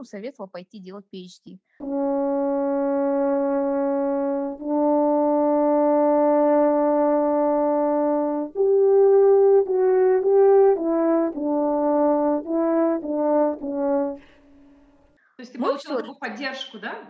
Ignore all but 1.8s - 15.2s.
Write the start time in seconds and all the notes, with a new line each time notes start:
1.80 C#4
4.59 D4
8.55 G4
9.66 F#4
10.22 G4
10.76 E4
11.35 D4
12.44 E4
13.02 D4
13.61 C#4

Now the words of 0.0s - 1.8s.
советовала пойти делать PhD.